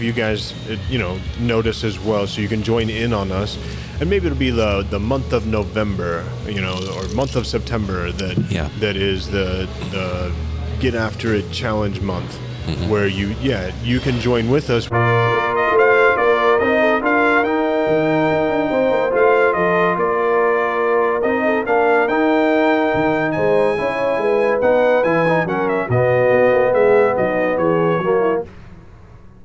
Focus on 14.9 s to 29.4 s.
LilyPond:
<<
  \new Staff \with { instrumentName = "trumpet" } { \time 4/4 \tempo 4 = 142 d''4. dis''8 f''4 d''4 | dis''4 f''4 g''2~ | g''2 f''4 dis''4 | d''2. dis''4 |
f''4 g''2. | gis''2. fis''4 | gis''4 fis''8 e''8 dis''2 | e''4 dis''4 cis''2 | }
  \new Staff \with { instrumentName = "horn" } { \time 4/4 ais'2 c''4 ais'4~ | ais'8 a'8 ais'2.~ | ais'4 c''2 a'4 | ais'2.~ ais'8 a'8 |
ais'1 | c''4 cis''4 b'2~ | b'4 ais'4 fis'2 | gis'4 dis'4 gis'4 fis'8 e'8 | }
  \new Staff \with { instrumentName = "trombone" } { \time 4/4 f'1 | dis'4 f'4 dis'2~ | dis'2 f'2~ | f'2. dis'4 |
d'4 dis'2.~ | dis'4 e'2 dis'4 | e'8 dis'8 cis'4 b2~ | b2. ais4 | }
  \new Staff \with { instrumentName = "tuba" } { \time 4/4 ais,4 ais4 a4 ais4 | c'4 d'4 dis'4 dis4 | dis'8 d'8 c'8 ais8 a4 f4 | ais2. c'4 |
ais4 dis'2 dis4 | gis4 cis'4 gis4 b4 | e4 fis4 b,4 b8 ais8 | gis4 fis4 e4 fis4 | }
>>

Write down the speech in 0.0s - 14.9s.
you guys, uh, you know, notice as well, so you can join in on us. And maybe it'll be the the month of November, you know, or month of September that Yeah. that is the the get after it challenge month. Mm-hmm. Where you, yeah, you can join with us.